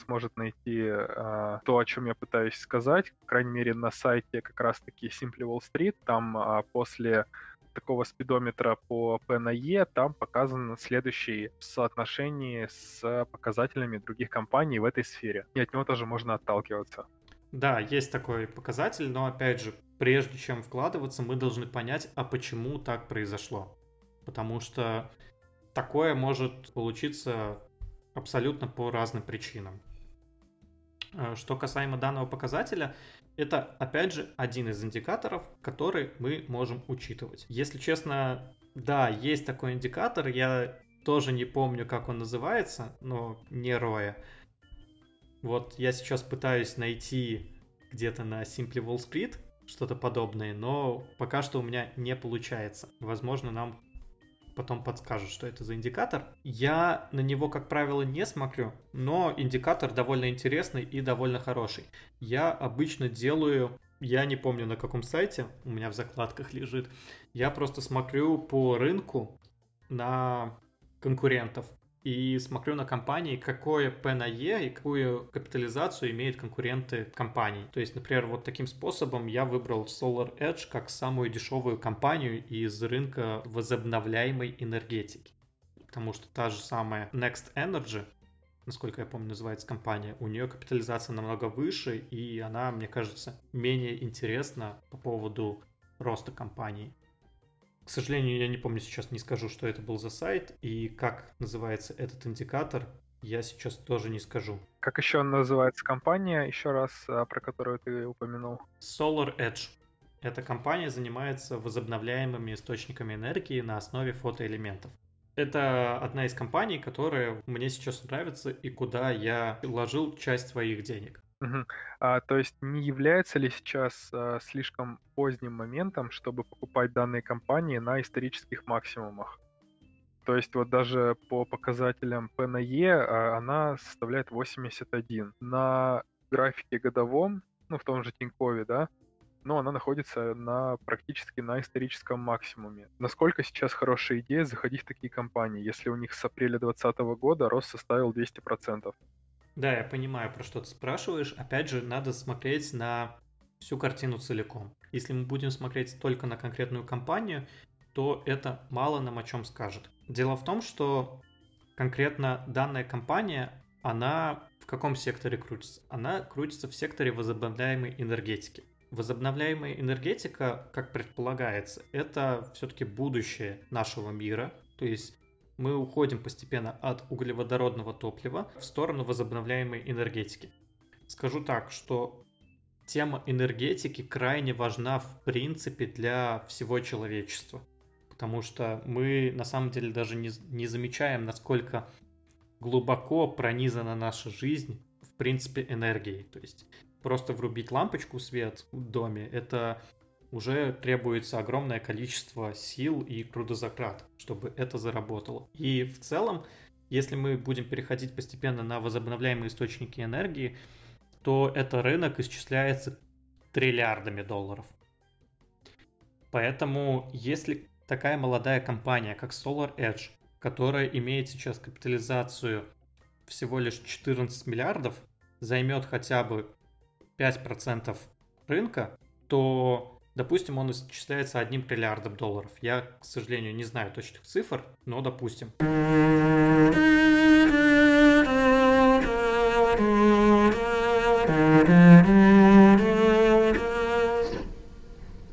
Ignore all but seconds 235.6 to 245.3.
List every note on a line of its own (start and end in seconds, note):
235.60 236.73 D#3
236.73 237.48 D#4
237.49 238.25 D4
238.25 239.01 C4
239.04 239.77 A#3
239.77 240.52 G#3
240.52 241.28 A#3
241.28 241.66 D#3
241.67 242.04 F3
242.04 242.78 G3
242.78 243.54 A3
243.55 244.31 A#3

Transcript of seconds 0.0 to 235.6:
сможет найти а, то, о чем я пытаюсь сказать. По крайней мере, на сайте как раз-таки Simply Wall Street, там а, после такого спидометра по P на E, там показано следующее в соотношении с показателями других компаний в этой сфере. И от него тоже можно отталкиваться. Да, есть такой показатель, но опять же, прежде чем вкладываться, мы должны понять, а почему так произошло. Потому что такое может получиться абсолютно по разным причинам. Э, что касаемо данного показателя, это, опять же, один из индикаторов, который мы можем учитывать. Если честно, да, есть такой индикатор, я тоже не помню, как он называется, но не ROE. Вот я сейчас пытаюсь найти где-то на Simply Wall Street что-то подобное, но пока что у меня не получается. Возможно, нам потом подскажут, что это за индикатор. Я на него, как правило, не смотрю, но индикатор довольно интересный и довольно хороший. Я обычно делаю я не помню на каком сайте, у меня в закладках лежит. Я просто смотрю по рынку на конкурентов и смотрю на компании, какое P на E и какую капитализацию имеют конкуренты компаний. То есть, например, вот таким способом я выбрал Solar Edge как самую дешевую компанию из рынка возобновляемой энергетики. Потому что та же самая Next Energy, насколько я помню, называется компания, у нее капитализация намного выше, и она, мне кажется, менее интересна по поводу роста компании. К сожалению, я не помню сейчас, не скажу, что это был за сайт и как называется этот индикатор, я сейчас тоже не скажу. Как еще называется компания, еще раз, а, про которую ты упомянул? Solar Edge. Эта компания занимается возобновляемыми источниками энергии на основе фотоэлементов. Это одна из компаний, которая мне сейчас нравится и куда я вложил часть своих денег. Угу. А, то есть не является ли сейчас а, слишком поздним моментом, чтобы покупать данные компании на исторических максимумах? То есть вот даже по показателям P на E а, она составляет 81. На графике годовом, ну в том же Тинькове, да, но она находится на практически на историческом максимуме. Насколько сейчас хорошая идея заходить в такие компании, если у них с апреля 2020 года рост составил 200%? Да, я понимаю, про что ты спрашиваешь. Опять же, надо смотреть на всю картину целиком. Если мы будем смотреть только на конкретную компанию, то это мало нам о чем скажет. Дело в том, что конкретно данная компания, она в каком секторе крутится? Она крутится в секторе возобновляемой энергетики. Возобновляемая энергетика, как предполагается, это все-таки будущее нашего мира. То есть мы уходим постепенно от углеводородного топлива в сторону возобновляемой энергетики. Скажу так, что тема энергетики крайне важна в принципе для всего человечества. потому что мы на самом деле даже не, не замечаем, насколько глубоко пронизана наша жизнь, в принципе, энергией. То есть просто врубить лампочку свет в доме, это уже требуется огромное количество сил и трудозатрат, чтобы это заработало. И в целом, если мы будем переходить постепенно на возобновляемые источники энергии, то этот рынок исчисляется триллиардами долларов. Поэтому, если такая молодая компания, как Solar Edge, которая имеет сейчас капитализацию всего лишь 14 миллиардов, займет хотя бы 5% рынка, то, допустим, он исчисляется одним триллиардом долларов. Я, к сожалению, не знаю точных цифр, но, допустим,